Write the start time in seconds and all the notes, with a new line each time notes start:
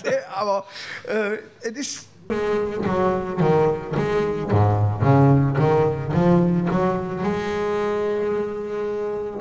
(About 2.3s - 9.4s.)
2.30 G#3
2.86 F#3
3.40 D#3
3.96 G#3
4.51 G#2
5.02 C#3
5.58 D#3
6.13 F3
6.70 F#3
7.23 G#3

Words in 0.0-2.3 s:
Ne, aber äh, es ist,